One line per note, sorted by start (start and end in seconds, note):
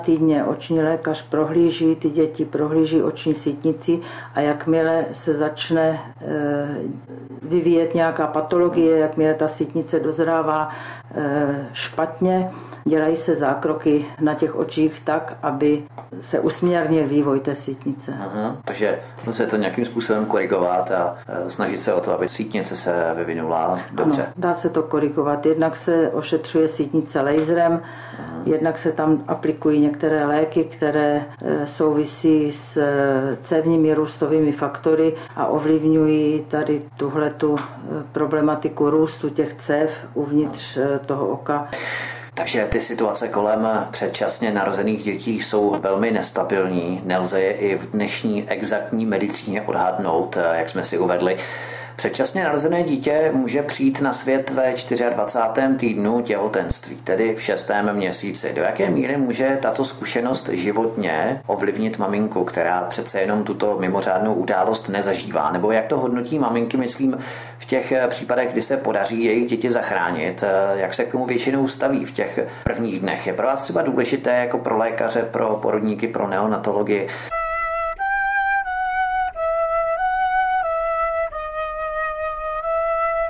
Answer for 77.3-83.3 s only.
77.30 77.95 E5
77.98 78.63 G5
78.63 79.30 F#5
79.34 79.96 E5
79.96 80.62 F#5
80.62 81.29 E5
81.30 82.62 D#5
82.62 83.28 E5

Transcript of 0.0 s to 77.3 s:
týdně oční lékař prohlíží ty děti, prohlíží oční sítnici a jakmile se začne uh, vyvíjet nějaká patologie, jakmile ta sítnice dozrává špatně, dělají se zákroky na těch očích tak, aby se usměrnil vývoj té sítnice. Aha, takže se to nějakým způsobem korigovat a e, snažit se o to, aby sítnice se vyvinula dobře. Ano, dá se to korigovat. Jednak se ošetřuje sítnice laserem, Aha. jednak se tam aplikují některé léky, které e, souvisí s e, cévními růstovými faktory a ovlivňují tady tuhletu problematiku růstu těch cév uvnitř toho oka. Takže ty situace kolem předčasně narozených dětí jsou velmi nestabilní. Nelze je i v dnešní exaktní medicíně odhadnout, jak jsme si uvedli. Předčasně narozené dítě může přijít na svět ve 24. týdnu těhotenství, tedy v šestém měsíci. Do jaké míry může tato zkušenost životně ovlivnit maminku, která přece jenom tuto mimořádnou událost nezažívá? Nebo jak to hodnotí maminky, myslím, těch případech, kdy se podaří jejich děti zachránit? Jak se k tomu většinou staví v těch prvních dnech? Je pro vás třeba důležité jako pro lékaře, pro porodníky, pro neonatologii,